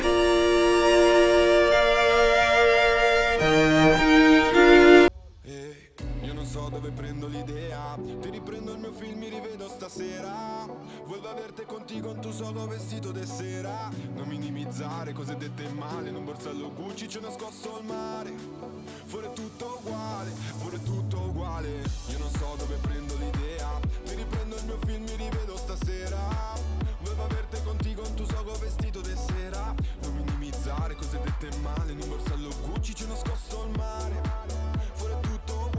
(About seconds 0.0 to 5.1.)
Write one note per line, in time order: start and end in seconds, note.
0.00 3.40 A#3
0.00 1.71 F4
0.00 3.37 D5
0.00 1.71 A#5
1.71 3.97 A#4
1.71 3.39 F5
3.37 3.97 D#3
3.37 3.94 D#5
3.37 4.52 G5
3.97 4.53 D#4
3.97 5.08 A#4
4.53 5.08 D4
4.53 5.08 F4
4.53 5.08 F5